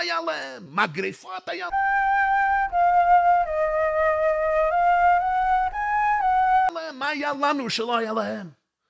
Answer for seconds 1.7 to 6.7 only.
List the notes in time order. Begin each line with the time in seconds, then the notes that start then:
1.70 G5
2.70 F5
3.45 D#5
4.70 F5
5.19 F#5
5.72 G#5
6.20 F#5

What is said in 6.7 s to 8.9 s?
להם, מה היה לנו שלא היה להם?